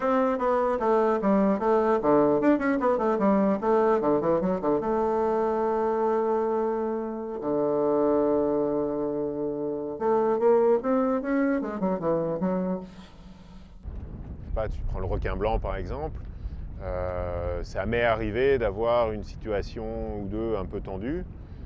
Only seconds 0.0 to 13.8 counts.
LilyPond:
\new Staff \with { instrumentName = "bassoon" } { \time 4/4 \tempo 4 = 150 c'4 b4 a4 g4 | a4 d4 d'8 cis'8 b8 a8 | g4 a4 d8 e8 fis8 d8 | a1~ |
a2~ a8 d4.~ | d1~ | d4 a4 ais4 c'4 | cis'4 gis8 fis8 e4 fis4 | }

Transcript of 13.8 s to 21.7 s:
je sais pas, tu prends le requin blanc par exemple, ça m'est arrivé d'avoir une situation ou deux un peu tendue.